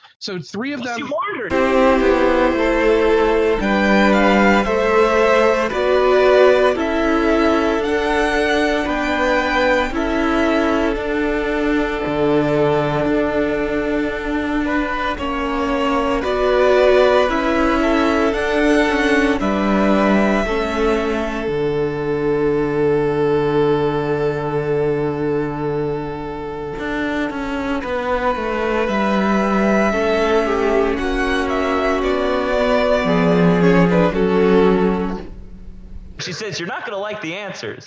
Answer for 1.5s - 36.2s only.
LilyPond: <<
  \new Staff \with { instrumentName = "violin" } { \time 4/4 \tempo 4 = 57 c''2 g''8 f''8 e''4 | d''4 e''4 fis''4 g''4 | e''4 fis''2.~ | fis''2 d''4 e''4 |
fis''4 e''2 fis''4~ | fis''1~ | fis''2 e''2 | fis''8 e''8 d''4. cis''16 b'16 a'4 | }
  \new Staff \with { instrumentName = "violin" } { \time 4/4 g'4 a'4 b'4 c''4 | b'4 a'2 b'4 | a'1~ | a'8 b'8 cis''4 b'4. a'8~ |
a'4 b'4 a'2~ | a'1~ | a'4 b'2 a'8 g'8 | fis'2 gis'4 fis'4 | }
  \new Staff \with { instrumentName = "viola" } { \time 4/4 e'2 d'4 a'4 | fis'4 e'4 d'2 | e'4 d'2.~ | d'4 cis'4 fis'4 e'4 |
d'8 cis'8 d'4 cis'4 d'4~ | d'1~ | d'2. cis'4~ | cis'4. b4 cis'16 d'16 cis'4 | }
  \new Staff \with { instrumentName = "cello" } { \time 4/4 c'8 b8 a4 g4 a4 | b4 cis'4 d'4 b4 | cis'4 d'4 d4 d'4~ | d'4 ais4 b4 cis'4 |
d'4 g4 a4 d4~ | d1 | d'8 cis'8 b8 a8 g4 a4 | ais4 b4 f4 fis4 | }
>>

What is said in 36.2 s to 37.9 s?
She says you're not going to like the answers.